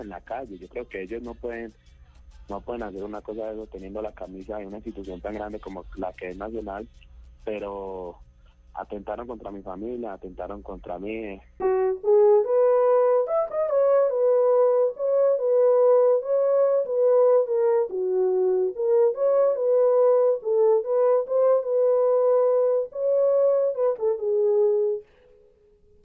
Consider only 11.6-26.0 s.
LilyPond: \new Staff \with { instrumentName = "horn" } { \time 4/4 \tempo 4 = 143 fis'4 gis'4 b'2 | e''8 dis''8 cis''4 b'2 | cis''4 b'2 cis''4~ | cis''8 b'4. ais'4 fis'4~ |
fis'4 ais'4 cis''4 b'4~ | b'4 a'4 b'4 c''4 | b'2. cis''4~ | cis''4 b'8 a'8 gis'2 | }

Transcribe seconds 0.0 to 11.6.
En la calle. Yo creo que ellos no pueden no pueden hacer una cosa de eso teniendo la camisa de una institución tan grande como la que es Nacional, pero atentaron contra mi familia, atentaron contra mí